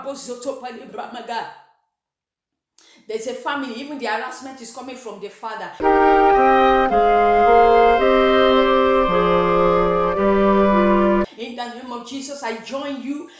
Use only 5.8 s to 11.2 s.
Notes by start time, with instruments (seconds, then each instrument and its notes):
5.80 bassoon D#4, clarinet G4, oboe A#4, flute G5
6.33 bassoon C4, oboe D#5
6.88 bassoon G#3, clarinet G#4, oboe C5, flute F5
7.45 bassoon A#3
7.97 bassoon C4, clarinet G4, flute D#5
8.55 flute D5
9.07 bassoon F3, clarinet G#4
10.14 bassoon G3, clarinet G4, oboe B4
10.71 clarinet F4